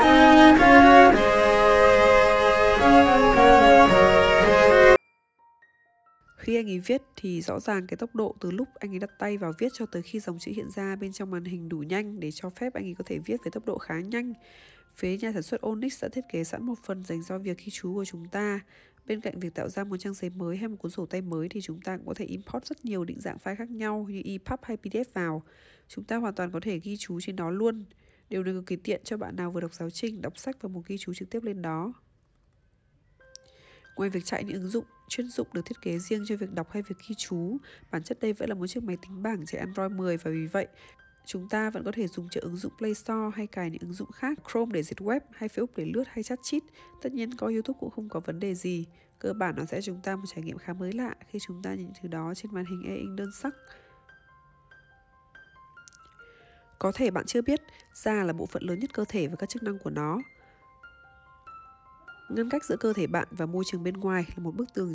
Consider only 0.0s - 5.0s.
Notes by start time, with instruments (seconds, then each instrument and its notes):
0.00 double bass C4, cello D#4, violin D#5, flute G#5
0.57 double bass C#4, cello F4, violin C#5, flute F5
0.82 cello F#4
1.12 double bass G#3, cello G#4, violin C5, flute D#5
2.78 double bass C#4, violin C#5, flute F5
3.03 double bass C4, flute F#5
3.19 flute G#5
3.34 double bass A#3, cello C#4, flute F#5
3.59 double bass G#3, flute F5
3.88 double bass F#3, cello A#4, flute D#5
4.44 double bass G#3, cello G#4, violin C5
4.70 cello F#4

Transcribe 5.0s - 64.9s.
Khi anh ấy viết thì rõ ràng cái tốc độ từ lúc anh ấy đặt tay vào viết cho tới khi dòng chữ hiện ra bên trong màn hình đủ nhanh để cho phép anh ấy có thể viết với tốc độ khá nhanh. Phía nhà sản xuất Onyx đã thiết kế sẵn một phần dành cho việc ghi chú của chúng ta. Bên cạnh việc tạo ra một trang giấy mới hay một cuốn sổ tay mới thì chúng ta cũng có thể import rất nhiều định dạng file khác nhau như EPUB hay PDF vào. Chúng ta hoàn toàn có thể ghi chú trên đó luôn. Điều này cực kỳ tiện cho bạn nào vừa đọc giáo trình, đọc sách và muốn ghi chú trực tiếp lên đó. Ngoài việc chạy những ứng dụng chuyên dụng được thiết kế riêng cho việc đọc hay việc ghi chú, bản chất đây vẫn là một chiếc máy tính bảng chạy Android 10 và vì vậy chúng ta vẫn có thể dùng cho ứng dụng Play Store hay cài những ứng dụng khác, Chrome để duyệt web hay Facebook để lướt hay chat chít. Tất nhiên có YouTube cũng không có vấn đề gì. Cơ bản nó sẽ cho chúng ta một trải nghiệm khá mới lạ khi chúng ta nhìn thứ đó trên màn hình e-ink đơn sắc. Có thể bạn chưa biết, da là bộ phận lớn nhất cơ thể và các chức năng của nó. Ngăn cách giữa cơ thể bạn và môi trường bên ngoài là một bức tường